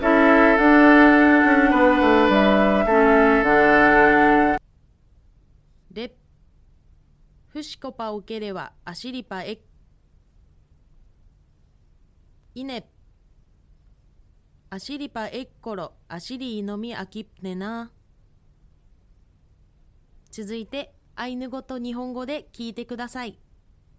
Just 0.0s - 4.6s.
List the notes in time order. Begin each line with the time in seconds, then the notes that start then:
0.00 C#4 E4 A4 E5
0.57 D4 F#5
1.44 C#4
1.70 B3 B4
2.00 A3
2.28 G3 E5
2.85 A3 C#4 A4
3.41 D3 D4 F#5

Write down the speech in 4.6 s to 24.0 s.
レフシコパオケレはアシリパエイネ。アシリパエッコロアシリイノミアキプネナ続いてアイヌ語と日本語で聞いてください。